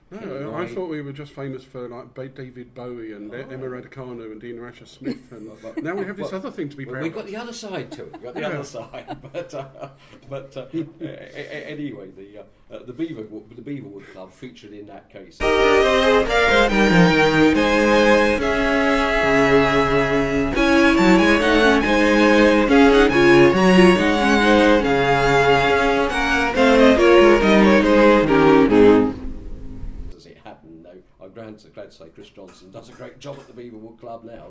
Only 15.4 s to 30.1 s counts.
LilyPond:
<<
  \new Staff \with { instrumentName = "violin" } { \time 4/4 \tempo 4 = 140 dis''2 f''4 g''4~ | g''4 gis''2 e''4~ | e''1 | gis''4 a''8 gis''8 fis''4 gis''4~ |
gis''4 f''8 fis''8 gis''4 ais''4 | fis''2 f''2~ | f''4 fis''4 f''8 dis''8 cis''4 | dis''8 cis''8 c''4 ais'4 gis'4 | }
  \new Staff \with { instrumentName = "violin" } { \time 4/4 ais'4 c''4 d''8 c''8 ais'4~ | ais'4 c''2 gis'4~ | gis'1 | cis''2. c''4~ |
c''4 gis'4 cis''2~ | cis''4 c''4 gis'2~ | gis'4 ais'4 c''4 ais'4~ | ais'4 gis'4 g'4 dis'4 | }
  \new Staff \with { instrumentName = "viola" } { \time 4/4 g'4. gis'8 ais'4 dis'4~ | dis'2. cis'4~ | cis'1 | e'2 dis'8 cis'8 dis'4~ |
dis'4 cis'8 dis'8 f'4 fis'8 f'8 | dis'8 cis'8 dis'4 cis'2~ | cis'2 c'4 f'4 | dis'2 cis'4 c'4 | }
  \new Staff \with { instrumentName = "cello" } { \time 4/4 dis'8 d'8 c'4 ais8 gis8 g8 f8 | dis4 gis2 cis'4~ | cis'4 cis2. | cis'4 fis8 gis8 a4 gis4~ |
gis4 cis'4 cis4 fis4 | gis2 cis2 | cis'4 ais4 a4 ais8 gis8 | g4 gis4 dis4 gis,4 | }
>>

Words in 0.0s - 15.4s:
No, Ken I thought we were just famous for like David Bowie and Oh, Emma Raducanu and Dina Asher Smith, and now we have this well, other thing to be Well, proud we've got the other side to it. We've got the Yeah. other side, but uh, but uh, anyway, the uh, uh, the Beaverwood the Beaverwood Club featured in that case